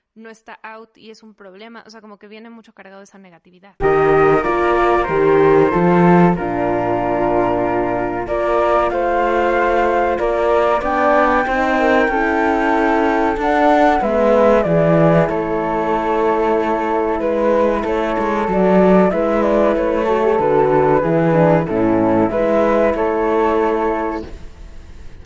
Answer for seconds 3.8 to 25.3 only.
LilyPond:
<<
  \new Staff \with { instrumentName = "flute" } { \time 4/4 \tempo 4 = 94 dis''4 d''4 c''2 | ais'2. d''4 | f''2 d''4 g''4~ | g''2. fis''4 |
e''4 d''4 cis''2~ | cis''4 b'4 cis''4 d''4 | e''8 d''8 cis''4 b'2 | a'4 e''4 cis''2 | }
  \new Staff \with { instrumentName = "flute" } { \time 4/4 ais'2. a'4 | f'2. ais'4 | c''2 ais'4 d''4 | c''8 ais'8 a'2. |
b'4 gis'4 a'2~ | a'4 b'4 a'2 | b'4. a'4. gis'4 | e'4 b'4 a'2 | }
  \new Staff \with { instrumentName = "horn" } { \time 4/4 g'4 f'4 g'4 f'4 | d'2. f'4~ | f'2. d'4 | dis'4 e'2 d'4 |
b4 e'2.~ | e'2. fis'4 | e'4. fis'16 g'16 fis'4 e'8 d'8 | cis'4 e'2. | }
  \new Staff \with { instrumentName = "cello" } { \time 4/4 dis4 ais4 dis4 f4 | ais,2. ais4 | a2 ais4 b4 | c'4 cis'2 d'4 |
gis4 e4 a2~ | a4 gis4 a8 gis8 fis4 | gis4 a4 d4 e4 | a,4 gis4 a2 | }
>>